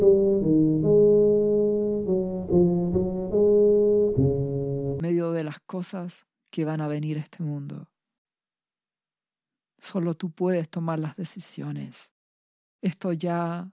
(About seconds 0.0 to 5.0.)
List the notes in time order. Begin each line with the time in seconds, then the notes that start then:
0.00 G3
0.41 D#3
0.82 G#3
2.06 F#3
2.51 F3
2.92 F#3
3.30 G#3
4.16 C#3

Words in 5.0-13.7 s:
medio de las cosas que van a venir a este mundo. Solo tú puedes tomar las decisiones. Esto ya